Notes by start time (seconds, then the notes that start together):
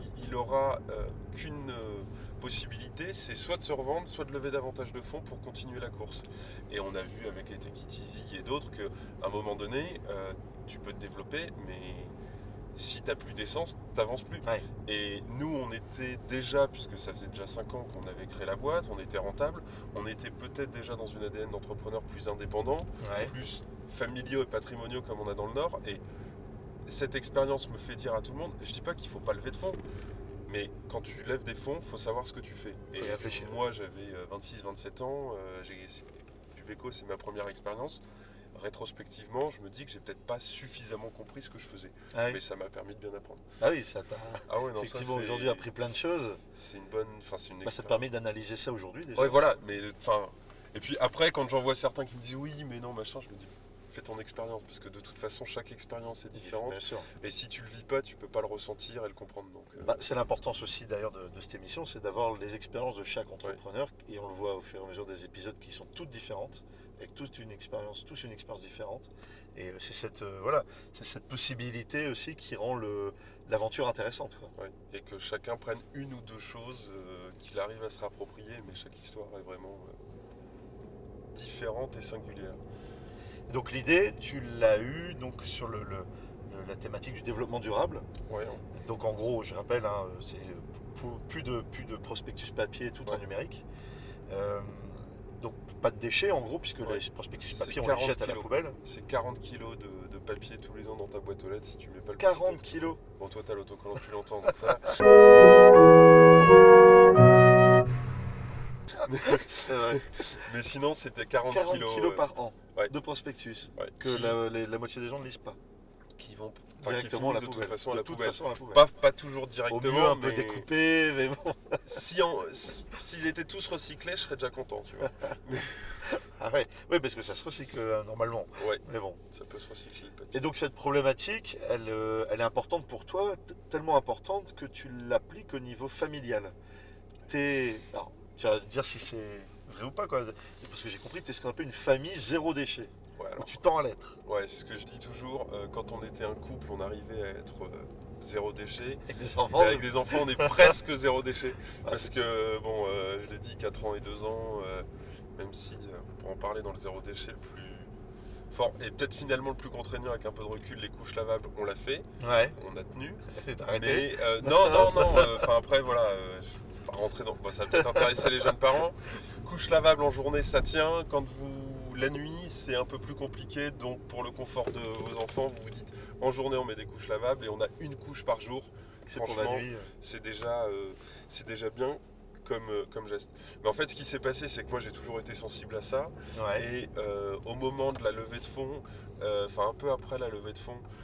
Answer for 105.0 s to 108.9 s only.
105.00 G#3 B3 G#4 D#5
105.39 F#3
105.73 E3 C#5
106.44 F#3 A#3 F#4
107.14 B2 F#3 D#5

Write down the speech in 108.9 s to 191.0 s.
Mais, vrai. mais sinon, c'était 40, 40 kilos, kilos euh, par an Ouais. de prospectus ouais, que qui, la, les- la moitié des gens ne lisent pas. Qui vont qui Directement à la de toute façon à la poubelle. façon à la poubelle. Pas, pas toujours Au directement, mieux un peu découpé, mais bon. si s'ils étaient tous recyclés, je serais déjà content, tu vois. Ah ouais, oui, parce que ça se recycle euh, normalement. Ouais. Mais bon. Ça peut se recycler le papier. Et donc cette problématique, elle, euh, elle est importante pour toi, tellement importante que tu l'appliques au niveau familial. T'es... Alors, tu vas dire si c'est vrai ou pas, quoi. Parce que j'ai compris que tu es ce qu'on appelle une famille zéro déchet, Ouais, tu tends à l'être, ouais, c'est ce que je dis toujours. euh, quand on était un couple, on arrivait à être euh, zéro déchet. avec des Mais enfants. avec des enfants, on est presque zéro déchet. Ah, Parce que, bon, euh, je l'ai dit, 4 ans et 2 ans, euh, même si euh, on pourrait en parler dans le zéro déchet le plus fort, et peut-être finalement le plus contraignant avec un peu de recul, les couches lavables, on l'a fait, Ouais, on a tenu. t'as arrêté. Mais euh, non, non, non, enfin après, voilà, euh, je vais pas rentrer dans. bah, ça va peut-être intéresser les jeunes parents. Couche lavable en journée, ça tient. Quand vous. La nuit, c'est un peu plus compliqué, donc pour le confort de vos enfants, vous vous dites en journée on met des couches lavables et on a une couche par jour. C'est pour la franchement, nuit. c'est déjà, euh, c'est déjà bien comme, euh, comme geste. Mais en fait, ce qui s'est passé, c'est que moi j'ai toujours été sensible à ça. Ouais. Et euh, au moment de la levée de fonds, euh, enfin un peu après la levée de fonds,